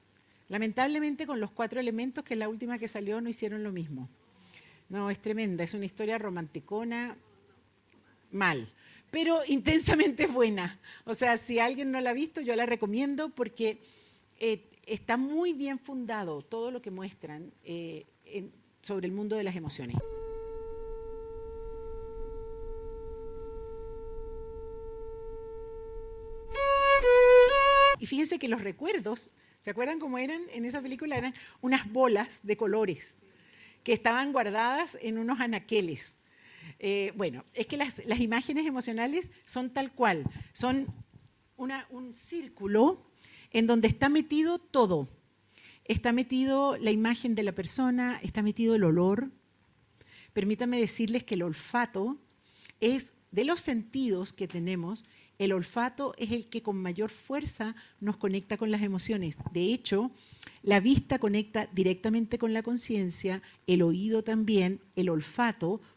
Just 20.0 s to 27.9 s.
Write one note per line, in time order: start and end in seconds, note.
20.00 26.55 A4
26.55 27.02 C#5
27.02 27.49 B4
27.49 27.95 C#5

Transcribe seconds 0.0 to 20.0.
Lamentablemente con los cuatro elementos, que la última que salió, no hicieron lo mismo. No, es tremenda, es una historia romanticona mal. pero intensamente buena. O sea, si alguien no la ha visto, yo la recomiendo porque eh, está muy bien fundado todo lo que muestran eh, sobre el mundo de las emociones.